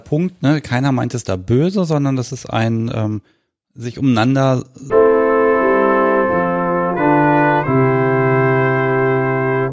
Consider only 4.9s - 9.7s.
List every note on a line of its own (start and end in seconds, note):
4.90 5.58 A3
4.90 6.97 C4
4.90 6.27 E4
4.90 6.95 A4
5.60 6.29 G3
6.27 6.96 F3
6.27 7.65 F4
6.95 7.65 D3
6.95 7.65 D4
6.95 7.63 B4
7.63 9.72 C3
7.63 9.72 E4
7.63 9.72 G4
7.63 9.70 C5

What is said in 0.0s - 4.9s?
Punkt, ne? keiner meint es da böse, sondern das ist ein ähm, sich umeinander,